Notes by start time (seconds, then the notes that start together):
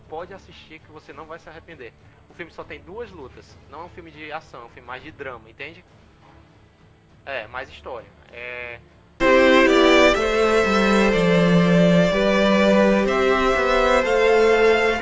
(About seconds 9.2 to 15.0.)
9.20 C4 E4 G4 C5
9.65 B3 D5
10.14 A3 A4 C5 E5
10.65 G3
11.12 F3 D5
12.11 G3 G4 B4
13.05 C4 C5 E5
13.56 B3
14.03 A3 A4 F5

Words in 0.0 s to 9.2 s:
Pode assistir que você não vai se arrepender. O filme só tem duas lutas. Não é um filme de ação, é um filme mais de drama, entende? É, mais história. É.